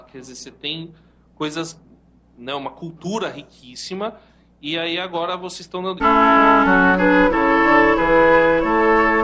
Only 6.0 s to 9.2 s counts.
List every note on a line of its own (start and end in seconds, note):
6.00 6.32 A3
6.00 6.97 C#4
6.00 6.65 E4
6.00 6.98 A4
6.35 6.65 G#3
6.65 7.30 F#3
6.65 6.97 F#4
6.97 7.29 D4
6.97 7.30 G#4
6.97 7.31 B4
7.29 7.63 C#3
7.29 9.24 E4
7.29 7.96 A4
7.29 7.97 C#5
7.63 7.96 D3
7.96 8.63 E3
7.96 8.61 G#4
7.96 8.60 B4
8.60 9.24 A3
8.60 9.24 A4
8.60 9.24 C#5